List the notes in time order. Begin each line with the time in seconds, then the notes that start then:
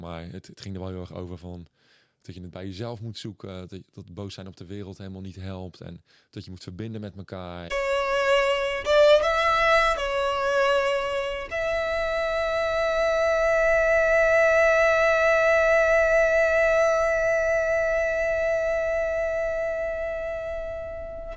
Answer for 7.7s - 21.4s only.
7.70 C#5
8.84 D5
9.22 E5
9.96 C#5
11.50 E5